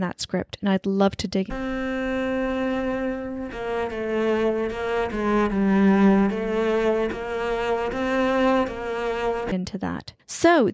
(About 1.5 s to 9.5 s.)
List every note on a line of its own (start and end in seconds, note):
1.50 3.50 C4
3.51 3.90 A#3
3.90 4.70 A3
4.70 5.10 A#3
5.11 5.50 G#3
5.50 6.30 G3
6.30 7.10 A3
7.11 7.91 A#3
7.92 8.67 C4
8.67 9.47 A#3